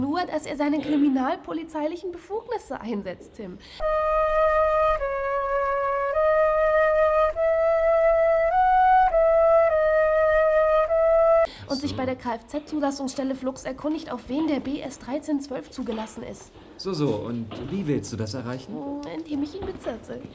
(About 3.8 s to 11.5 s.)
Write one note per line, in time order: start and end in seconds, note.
3.80 4.98 D#5
4.98 6.13 C#5
6.13 7.30 D#5
7.35 8.51 E5
8.51 9.09 F#5
9.10 9.69 E5
9.69 10.87 D#5
10.87 11.45 E5